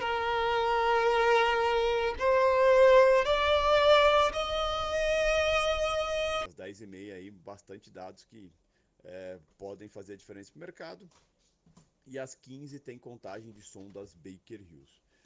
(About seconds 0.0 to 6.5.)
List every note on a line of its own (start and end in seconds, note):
0.00 2.14 A#4
2.19 3.24 C5
3.24 4.31 D5
4.32 6.46 D#5